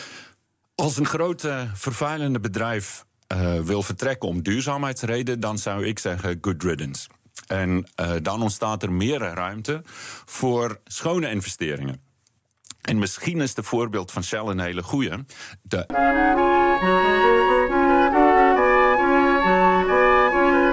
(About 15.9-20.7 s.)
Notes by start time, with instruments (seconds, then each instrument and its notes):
15.90 bassoon C#3, clarinet C#4, oboe G#4, flute F5
16.11 clarinet D#4, flute F#5
16.33 clarinet F4, oboe C#5, flute G#5
16.80 bassoon F#3, clarinet F#4, flute A#5
17.02 bassoon G#3
17.21 bassoon A#3
17.47 bassoon B3
17.67 bassoon C#4, clarinet F4, flute G#5
17.88 oboe B4
18.09 bassoon D4, clarinet F#4, oboe A4, flute F#5
18.34 bassoon C#4
18.55 bassoon B3, oboe D5, flute G#5
18.95 bassoon C#4, clarinet F4, oboe C#5
19.40 bassoon F#3, clarinet F#4, flute A5
19.86 bassoon B3, oboe D5, flute G#5
20.29 bassoon C#4, clarinet F4, oboe C#5
20.52 oboe B4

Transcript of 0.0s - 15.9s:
Als een groot vervuilende bedrijf uh, wil vertrekken om duurzaamheidsreden, dan zou ik zeggen good riddance. En uh, dan ontstaat er meer ruimte voor schone investeringen. En misschien is het voorbeeld van Shell een hele goede. De